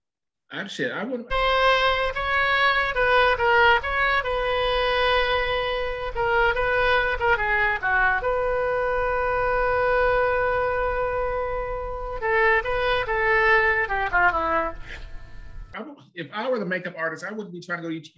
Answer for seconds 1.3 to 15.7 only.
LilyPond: \new Staff \with { instrumentName = "oboe" } { \time 4/4 \tempo 4 = 143 c''2 cis''2 | b'4 ais'4 cis''4 b'4~ | b'2.~ b'8 ais'8~ | ais'8 b'4. ais'8 gis'4 fis'8~ |
fis'8 b'2.~ b'8~ | b'1~ | b'2 a'4 b'4 | a'2 g'8 f'8 e'4 | }